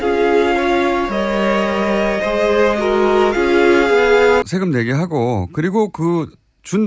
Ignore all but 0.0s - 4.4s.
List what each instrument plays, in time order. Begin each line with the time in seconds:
0.00 cello C#4, viola F4, violin G#4 F5
0.55 violin C#5
1.08 cello G3, viola A#4, violin D#5
2.20 cello G#3, viola G#4, violin C5
2.78 viola F#4, violin A#4
3.31 cello C#4, viola F4, violin G#4 F5
3.85 cello B3, viola G#4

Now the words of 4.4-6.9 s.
세금 내게 하고, 그리고 그준